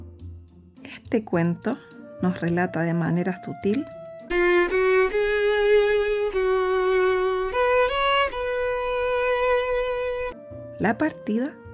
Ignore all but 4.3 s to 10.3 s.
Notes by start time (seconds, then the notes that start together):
4.30 F4
4.70 F#4
5.11 G#4
6.33 F#4
7.52 B4
7.88 C#5
8.31 B4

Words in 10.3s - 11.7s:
la partida